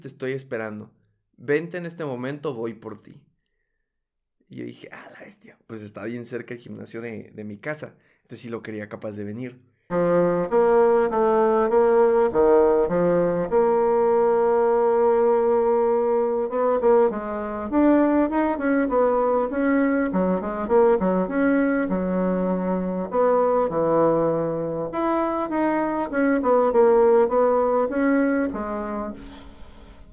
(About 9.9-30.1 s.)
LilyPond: \new Staff \with { instrumentName = "bassoon" } { \time 4/4 \tempo 4 = 100 f4 ais4 a4 ais4 | dis4 f4 ais2~ | ais2. b8 ais8 | gis4 d'4 dis'8 cis'8 b4 |
cis'4 fis8 gis8 ais8 fis8 cis'4 | fis2 b4 e4~ | e4 e'4 dis'4 cis'8 b8 | ais4 b4 cis'4 gis4 | }